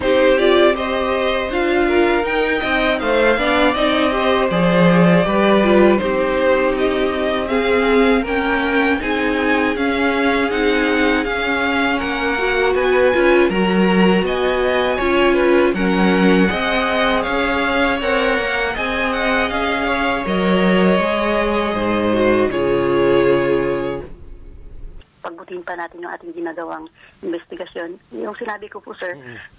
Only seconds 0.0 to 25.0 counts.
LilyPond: <<
  \new Staff \with { instrumentName = "violin" } { \time 4/4 \tempo 4 = 80 c''8 d''8 dis''4 f''4 g''4 | f''4 dis''4 d''2 | c''4 dis''4 f''4 g''4 | gis''4 f''4 fis''4 f''4 |
fis''4 gis''4 ais''4 gis''4~ | gis''4 fis''2 f''4 | fis''4 gis''8 fis''8 f''4 dis''4~ | dis''2 cis''2 | }
  \new Staff \with { instrumentName = "violin" } { \time 4/4 g'4 c''4. ais'4 dis''8 | c''8 d''4 c''4. b'4 | g'2 gis'4 ais'4 | gis'1 |
ais'4 b'4 ais'4 dis''4 | cis''8 b'8 ais'4 dis''4 cis''4~ | cis''4 dis''4. cis''4.~ | cis''4 c''4 gis'2 | }
  \new Staff \with { instrumentName = "viola" } { \time 4/4 dis'8 f'8 g'4 f'4 dis'4~ | dis'8 d'8 dis'8 g'8 gis'4 g'8 f'8 | dis'2 c'4 cis'4 | dis'4 cis'4 dis'4 cis'4~ |
cis'8 fis'4 f'8 fis'2 | f'4 cis'4 gis'2 | ais'4 gis'2 ais'4 | gis'4. fis'8 f'2 | }
  \new Staff \with { instrumentName = "cello" } { \time 4/4 c'2 d'4 dis'8 c'8 | a8 b8 c'4 f4 g4 | c'2. ais4 | c'4 cis'4 c'4 cis'4 |
ais4 b8 cis'8 fis4 b4 | cis'4 fis4 c'4 cis'4 | c'8 ais8 c'4 cis'4 fis4 | gis4 gis,4 cis2 | }
>>